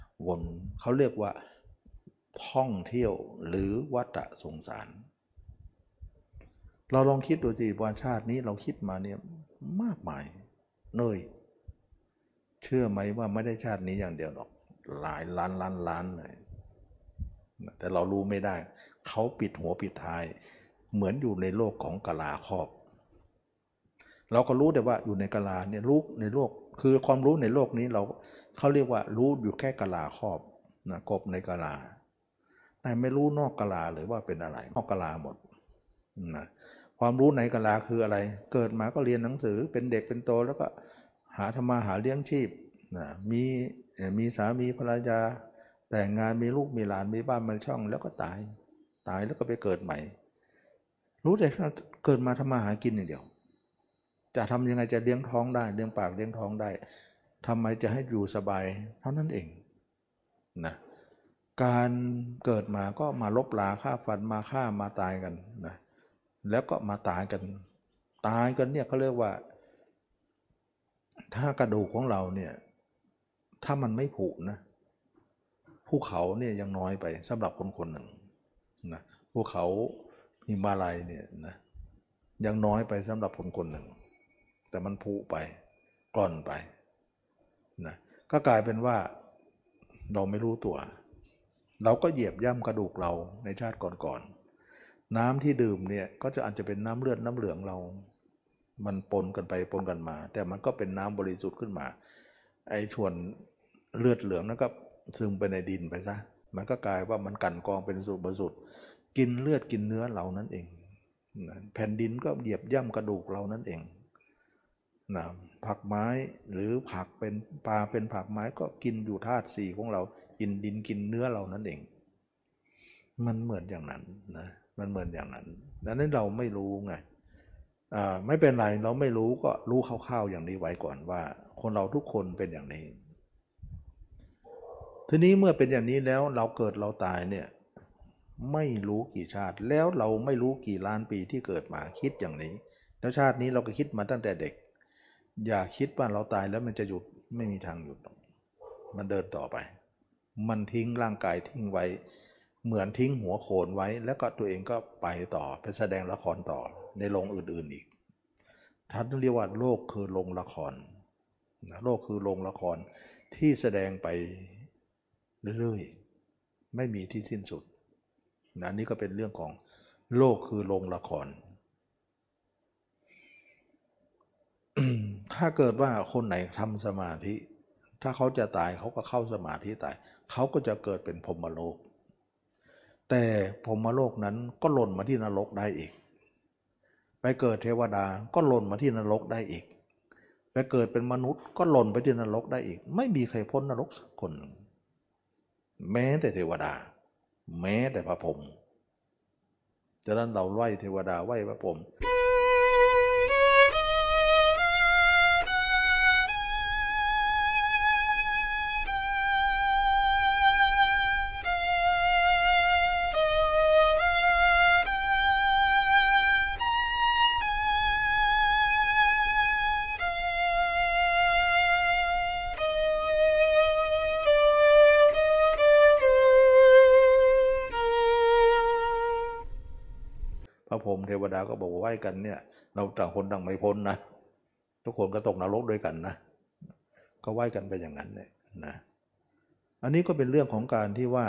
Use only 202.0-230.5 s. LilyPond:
\new Staff \with { instrumentName = "violin" } { \time 4/4 \tempo 4 = 70 b'4. cis''8 dis''4 f''4 | fis''4 gis''2. | g''2. f''4~ | f''4 dis''4 f''4 g''4~ |
g''4 ais''4 gis''2~ | gis''4 f''2. | dis''2 d''4 dis''8 d''8 | c''2 ais'2 | }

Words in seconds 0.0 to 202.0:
วนเขาเรียกว่าท่องเที่ยวหรือวัฏสงสารเราลองคิดดูสิว่าชาตินี้เราคิดมาเนี่ยมากมายเนยเชื่อไหมว่าไม่ได้ชาตินี้อย่างเดียวหรอกหลายล้านล้านล้านเลยแต่เรารู้ไม่ได้เขาปิดหัวปิดท้ายเหมือนอยู่ในโลกของกลาครอบเราก็รู้แต่ว่าอยู่ในกลาเนี่ยรู้ในโลกคือความรู้ในโลกนี้เราเขาเรียกว่ารู้อยู่แค่กลาครอบนะกบในกลาแต่ไม่รู้นอกกลาหรือว่าเป็นอะไรนอกกลาหมดนะความรู้ในกลาคืออะไรเกิดมาก็เรียนหนังสือเป็นเด็กเป็นโตแล้วก็หาธรรมาหาเลี้ยงชีพนะมีมีสามีภรรยาแต่งงานมีลูกมีหลานมีบ้านมีช่อง แล้วก็ตายตายแล้วก็ไปเกิดใหม่รู้แต่เกิดมาทำมาหากินอย่างเดียวจะทำยังไงจะเลี้ยงท้องได้เลี้ยงปากเลี้ยงท้องได้ทำไมจะให้อยู่สบายเท่านั้นเองนะการเกิดมาก็มาลบลาฆ่าฟันมาฆ่ามาตายกันนะแล้วก็มาตายกันตายกันเนี่ยเขาเรียกว่าถ้ากระดูกของเราเนี่ยถ้ามันไม่ผุนะภูเขาเนี่ยยังน้อยไปสำหรับคนคนหนึ่งนะภูเขาหิมาลัยเนี่ยนะยังน้อยไปสำหรับคนคนหนึ่งแต่มันผุไปกล่อนไปนะก็กลายเป็นว่าเราไม่รู้ตัวเราก็เหยียบย่ำกระดูกเราในชาติก่อนๆน้ำที่ดื่มเนี่ยก็จะอาจจะเป็นน้ำเลือดน้ำเหลืองเรามันปนกันไปปนกันมา แต่มันก็เป็นน้ำบริสุทธิ์ขึ้นมาไอ้ส่วนเลือดเหลืองนั้นก็ซึมไปในดินไปซะมันก็กลายว่ามันกันกองเป็นสูตรบริสุทธิ์กินเลือดกินเนื้อเรานั่นเองแผ่นดินก็เหยียบย่ำกระดูกเรานั่นเองนะผักไม้หรือผักเป็นปลาเป็นผักไม้ก็กินอยู่ธาตุสี่ของเรากินดินกินเนื้อเรานั่นเองมันเหมือนอย่างนั้นนะมันเหมือนอย่างนั้นดังนั้นเราไม่รู้ไงไม่เป็นไรเราไม่รู้ก็รู้คร่าวๆอย่างนี้ไว้ก่อนว่าคนเราทุกคนเป็นอย่างนี้ทีนี้เมื่อเป็นอย่างนี้แล้วเราเกิดเราตายเนี่ยไม่รู้กี่ชาติ แล้วเราไม่รู้กี่ล้านปีที่เกิดมาคิดอย่างนี้แล้วชาตินี้เราก็คิดมาตั้งแต่เด็กอย่าคิดว่าเราตายแล้วมันจะหยุดไม่มีทางหยุดมันเดินต่อไปมันทิ้งร่างกายทิ้งไว้เหมือนทิ้งหัวโขนไว้ แล้วก็ตัวเองก็ไปต่อไปแสดงละครต่อในโรงอื่นๆอีกท่านเรียกว่าโลกคือโรงละครนะโลกคือโรงละครที่แสดงไปเรื่อยๆ ไม่มีที่สิ้นสุดนะนี่ก็เป็นเรื่องของโลกคือโรงละครถ้าเกิดว่าคนไหนทำสมาธิถ้าเขาจะตายเขาก็เข้าสมาธิตายเขาก็จะเกิดเป็นพรหมโลกแต่พรหมโลกนั้นก็หล่นมาที่นรกได้อีกไปเกิดเทวดาก็หล่นมาที่นรกได้อีกไปเกิดเป็นมนุษย์ก็หล่นไปที่นรกได้อีก ไม่มีใครพ้นนรกสักคนแม้แต่เทวดาแม้แต่พระพรหมฉะนั้นเราไหว้เทวดาไหว้พระพรหม